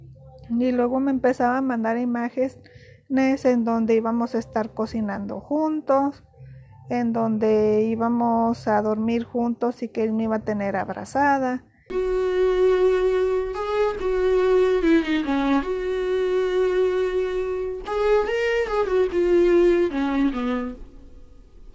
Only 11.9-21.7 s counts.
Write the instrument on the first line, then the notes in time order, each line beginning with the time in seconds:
viola
11.90 F#4
13.54 G#4
13.99 F#4
14.82 E4
15.02 D#4
15.24 C#4
15.62 F#4
17.86 G#4
18.27 A#4
18.67 G#4
18.86 F#4
19.12 F4
19.90 C#4
20.32 B3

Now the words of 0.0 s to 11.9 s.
Y luego me empezaba a mandar imágenes en donde íbamos a estar cocinando juntos, en donde íbamos a dormir juntos y que él me iba a tener abrazada